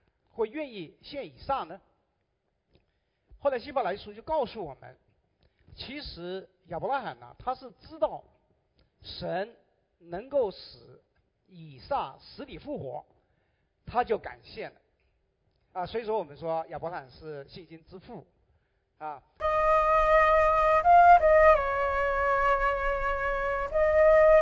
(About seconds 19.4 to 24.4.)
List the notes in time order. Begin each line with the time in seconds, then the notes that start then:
19.40 D#5
20.83 F5
21.19 D#5
21.55 C#5
23.71 D#5